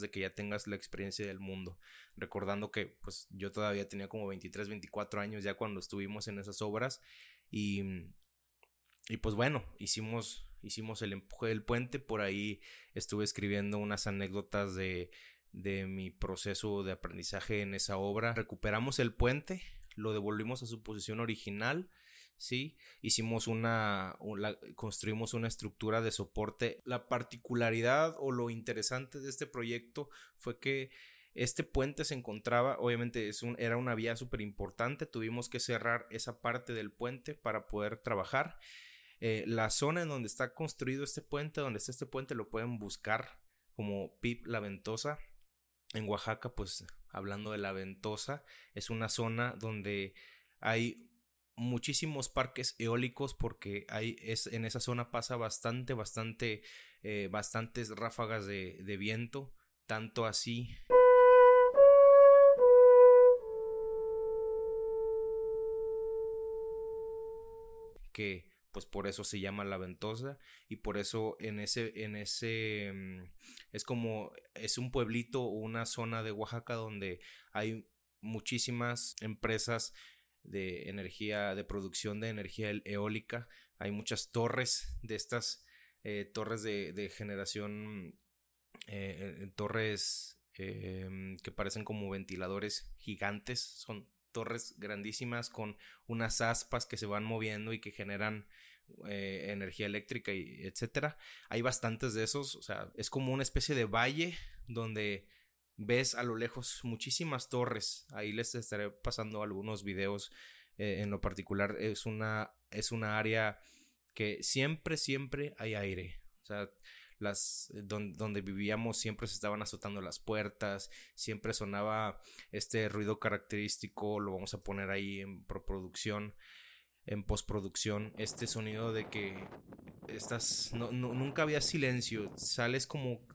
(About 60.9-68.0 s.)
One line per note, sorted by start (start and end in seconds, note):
60.90 61.73 B4
61.74 62.57 C#5
62.57 63.39 B4
63.39 67.96 A4